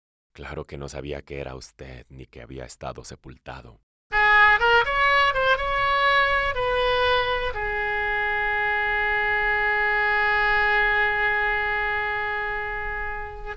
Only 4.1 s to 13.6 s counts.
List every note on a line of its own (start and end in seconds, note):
4.11 4.59 G#4
4.59 4.84 A#4
4.85 5.33 C#5
5.33 5.57 C5
5.57 6.54 C#5
6.54 7.53 B4
7.53 13.56 G#4